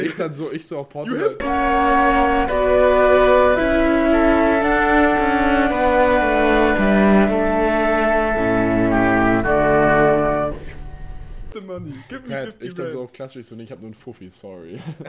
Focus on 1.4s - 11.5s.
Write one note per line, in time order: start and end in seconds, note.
1.40 2.48 A#3
1.40 2.48 C#4
1.40 2.47 C#5
1.40 2.49 F#5
2.47 3.56 B3
2.47 3.56 F#4
2.47 4.08 B4
2.47 3.55 D5
3.55 4.62 C#4
3.55 4.59 E4
3.55 4.62 E5
4.11 5.69 A4
4.59 8.34 D4
4.59 5.16 D4
4.59 6.77 F#5
5.19 5.71 C#4
5.69 6.21 B3
5.69 7.30 B4
6.21 6.74 A3
6.78 7.28 G3
6.78 9.45 E5
7.28 8.35 A3
7.28 8.90 A4
8.36 9.44 A2
8.36 9.43 C#4
8.90 9.43 G4
9.43 10.51 D3
9.43 10.50 A3
9.43 10.50 F#4
9.43 10.52 D5